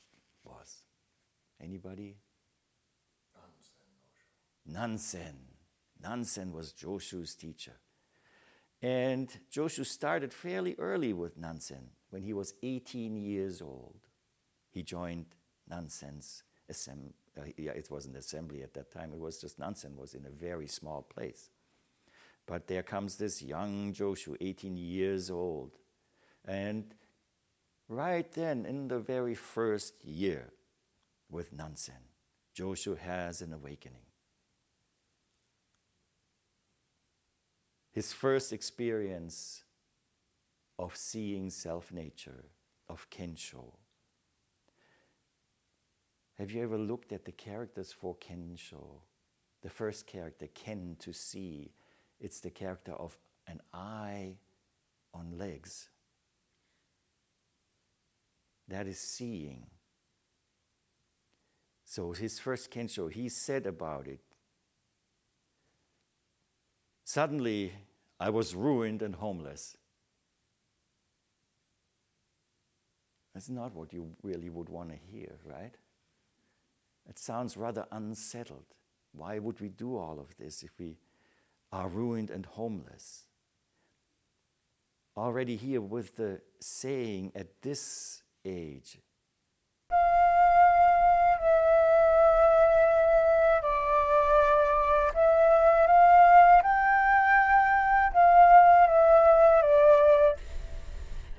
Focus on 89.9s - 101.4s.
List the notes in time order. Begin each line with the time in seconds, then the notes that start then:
89.90 F5
91.38 E5
93.61 D5
95.14 E5
95.87 F5
96.62 G5
98.12 F5
98.87 E5
99.62 D5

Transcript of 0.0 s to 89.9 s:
was. Anybody? Nansen. Nansen was Joshu's teacher. And Joshu started fairly early with Nansen. When he was 18 years old, he joined Nansen's assembly. Uh, it wasn't assembly at that time. It was just Nansen was in a very small place. But there comes this young Joshu, 18 years old. And right then in the very first year with Nansen, Joshu has an awakening. His first experience of seeing self nature, of Kensho. Have you ever looked at the characters for Kensho? The first character, Ken, to see, it's the character of an eye on legs that is seeing. So his first kensho, he said about it. Suddenly, I was ruined and homeless. That's not what you really would want to hear, right? It sounds rather unsettled. Why would we do all of this if we are ruined and homeless? Already here with the saying at this age,